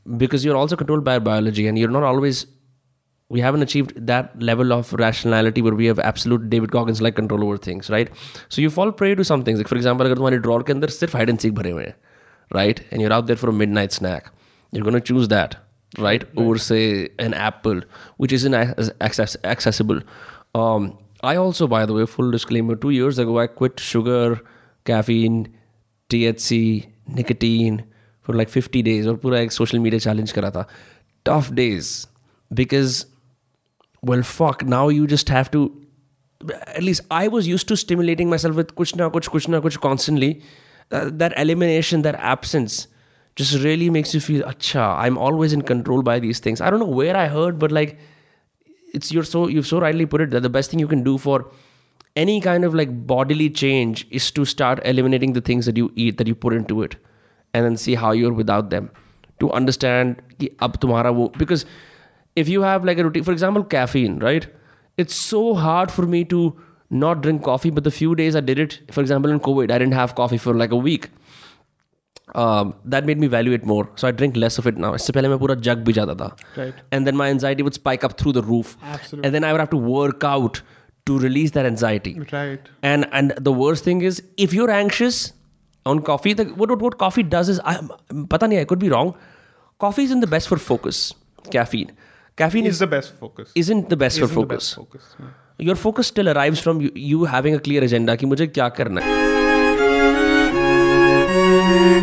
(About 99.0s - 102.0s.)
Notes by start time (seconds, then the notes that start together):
99.00 C4 D#4 G#4 G#5
99.77 C#4 F5
100.13 D#4 F#5
100.50 C#3 F4 C#5 G#5
101.26 F#3 F#4 A#5
101.66 F4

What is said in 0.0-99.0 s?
because you're also controlled by biology and you're not always we haven't achieved that level of rationality where we have absolute David Goggins like control over things, right? So you fall prey to some things. Like for example, अगर तुम्हारे drawer के अंदर सिर्फ hide and seek भरे हुए हैं, right? And you're out there for a midnight snack. You're going to choose that, right? Over say an apple, which isn't as access- accessible. Um, I also, by the way, full disclaimer, two years ago, I quit sugar, caffeine, THC, nicotine for like 50 days और पूरा एक social media challenge करा था. Tough days because well fuck now you just have to at least i was used to stimulating myself with kuch na kuch kuch na kuch constantly. Uh, that elimination that absence just really makes you feel acha i'm always in control by these things. I don't know where i heard but like it's you're so you've so rightly put it that the best thing you can do for any kind of like bodily change is to start eliminating the things that you eat that you put into it and then see how you're without them. To understand ki ab tumhara wo because if you have like a routine for example caffeine right it's so hard for me to not drink coffee but the few days i did it for example in covid i didn't have coffee for like a week um, that made me value it more. So I drink less of it now. इससे पहले मैं पूरा जग भी जाता था. Right. And then my anxiety would spike up through the roof. Absolutely. And then I would have to work out to release that anxiety. Right. And and the worst thing is, if you're anxious on coffee, the, what, what what coffee does is, I पता नहीं, I could be wrong. Coffee isn't the best for focus. Caffeine. Caffeine Is is the best focus. isn't the best for Isn't the focus. best focus. yeah. Your focus still arrives from you, you having a clear agenda कि मुझे क्या करना